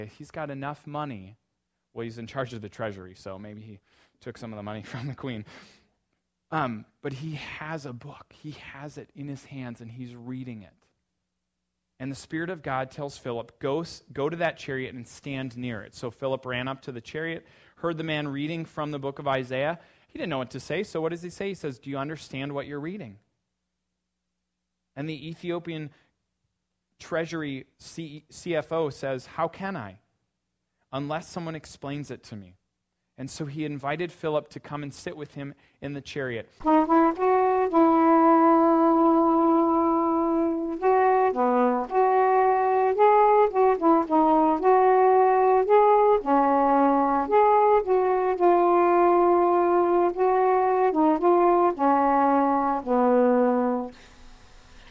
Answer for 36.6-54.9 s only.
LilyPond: \new Staff \with { instrumentName = "saxophone" } { \time 4/4 \tempo 4 = 111 dis'8 e'8 fis'4 e'2~ | e'2.~ e'8. fis'16~ | fis'8. b4 fis'2 gis'16~ | gis'8. fis'8 e'8 dis'4 fis'4~ fis'16~ |
fis'8. gis'4 cis'2 gis'16~ | gis'8. fis'4 f'2~ f'16~ | f'4 fis'4. dis'8 f'4 | cis'2 b2 | }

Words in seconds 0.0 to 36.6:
He's got enough money. Well, he's in charge of the treasury, so maybe he took some of the money from the queen. Um, but he has a book, he has it in his hands, and he's reading it. And the Spirit of God tells Philip, go, go to that chariot and stand near it. So Philip ran up to the chariot, heard the man reading from the book of Isaiah. He didn't know what to say, so what does he say? He says, Do you understand what you're reading? And the Ethiopian Treasury C- CFO says, How can I? Unless someone explains it to me. And so he invited Philip to come and sit with him in the chariot.